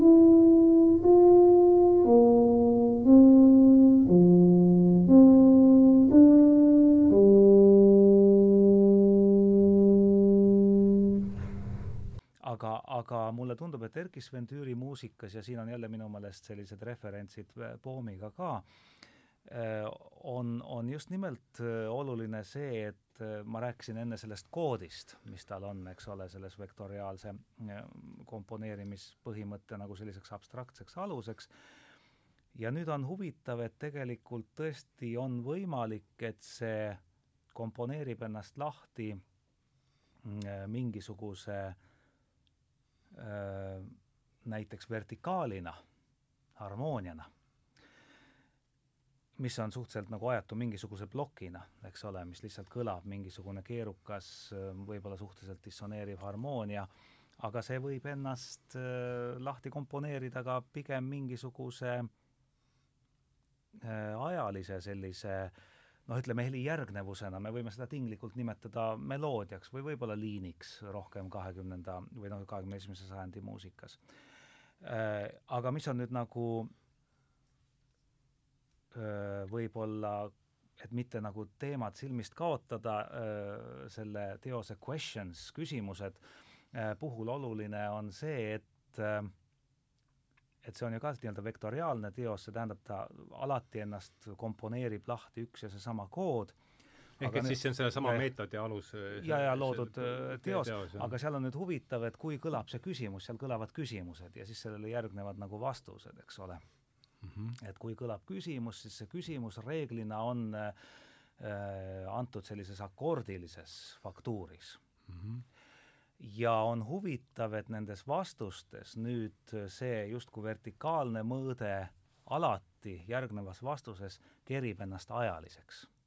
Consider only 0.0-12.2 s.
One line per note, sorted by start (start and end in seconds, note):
0.00 1.02 E4
1.03 2.04 F4
2.04 3.04 A#3
3.04 4.06 C4
4.08 5.07 F3
5.07 6.09 C4
6.11 7.10 D4
7.10 11.17 G3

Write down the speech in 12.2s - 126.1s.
aga, aga mulle tundub, et Erkki Sven Tüüri muusikas ja siin on jälle minu meelest sellised referentsid Boomiga ka, Äh, on, on just nimelt äh, oluline see, et äh, ma rääkisin enne sellest koodist, mis tal on, eks ole, selles vektoriaalse komponeerimispõhimõtte nagu selliseks abstraktseks aluseks, ja nüüd on huvitav, et tegelikult tõesti on võimalik, et see komponeerib ennast lahti mingisuguse näiteks vertikaalina, harmooniana mis on suhteliselt nagu ajatu mingisuguse plokina, eks ole, mis lihtsalt kõlab, mingisugune keerukas, võib-olla suhteliselt dissoneeriv harmoonia, aga see võib ennast äh, lahti komponeerida ka pigem mingisuguse äh, ajalise sellise noh, ütleme helijärgnevusena, me võime seda tinglikult nimetada meloodiaks või võib-olla liiniks rohkem kahekümnenda või noh, kahekümne esimese sajandi muusikas. Äh, aga mis on nüüd nagu võib-olla et mitte nagu teemat silmist kaotada, selle teose questions, küsimused puhul oluline on see, et et see on ju ka nii-öelda vektoriaalne teos, see tähendab, ta alati ennast komponeerib lahti üks ja seesama kood, ehk et siis see on sellesama meetodi alus ja, ja loodud see, teos, teos, aga seal on nüüd huvitav, et kui kõlab see küsimus, seal kõlavad küsimused ja siis sellele järgnevad nagu vastused, eks ole mm. -hmm. et kui kõlab küsimus, siis see küsimus reeglina on äh, antud sellises akordilises faktuuris mm. -hmm ja on huvitav, et nendes vastustes nüüd see justkui vertikaalne mõõde alati järgnevas vastuses kerib ennast ajaliseks.